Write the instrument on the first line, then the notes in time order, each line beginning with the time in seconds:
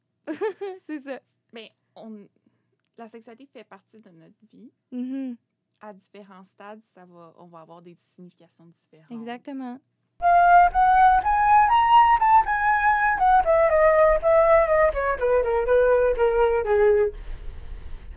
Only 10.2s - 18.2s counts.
flute
10.20 F5
10.72 F#5
11.23 G#5
11.69 A#5
12.19 A5
12.45 G#5
13.18 F#5
13.44 E5
13.69 D#5
14.22 E5
14.67 D#5
14.93 C#5
15.18 B4
15.43 A#4
15.65 B4
16.16 A#4
16.64 G#4